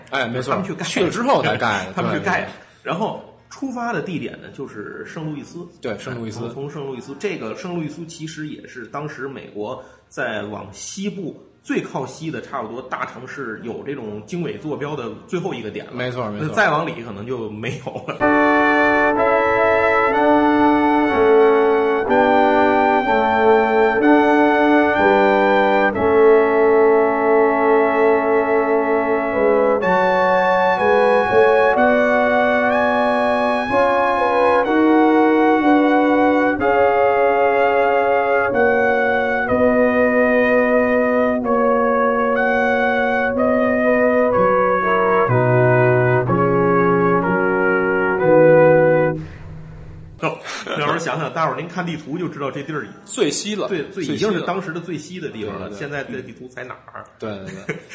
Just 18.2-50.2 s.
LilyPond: <<
  \new Staff \with { instrumentName = "trumpet" } { \time 4/4 \tempo 4 = 62 d''4 e''4 fis''2 | g''2 fis''4 g''4 | e''1 | a''4 gis''4 fis''4 gis''4~ |
gis''4 fis''2 f''4~ | f''4 fis''4 dis''2 | cis''4 fis''4 dis''4 cis''4 | b'4 cis''4 ais'4 b'4 | }
  \new Staff \with { instrumentName = "horn" } { \time 4/4 a'1 | g'4 a'2 b'4 | a'2.~ a'8 b'8 | cis''4 b'8 cis''8 d''2 |
cis''8 b'8 ais'4 b'4 cis''4~ | cis''2 b'2 | cis''2~ cis''8 b'4 ais'8 | fis'4 gis'4 fis'2 | }
  \new Staff \with { instrumentName = "trombone" } { \time 4/4 fis'4 e'4 d'4 cis'4 | d'4 a4 d'2 | cis'1 | fis'1 |
f'4 fis'2 gis'4~ | gis'4 fis'2.~ | fis'2.~ fis'8 e'8 | dis'4 cis'2 b4 | }
  \new Staff \with { instrumentName = "tuba" } { \time 4/4 d'4 cis'4 d'4 a4 | b4 cis'4 d'4 g4 | a2.~ a8 gis8 | fis4 gis8 a8 b2 |
cis'4 dis'4 d'4 cis'4~ | cis'4 ais4 b2 | ais2 b4 fis4 | b,4 f4 fis4 dis4 | }
>>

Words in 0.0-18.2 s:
哎没错他们去盖，去了之后才盖的 他们去盖的。然后出发的地点呢，就是圣路易斯。对圣路易斯从从圣路易斯，这个圣路易斯其实也是当时美国在往西部。最靠西的差不多大城市有这种经纬坐标的最后一个点了，没错没错那再往里可能就没有了。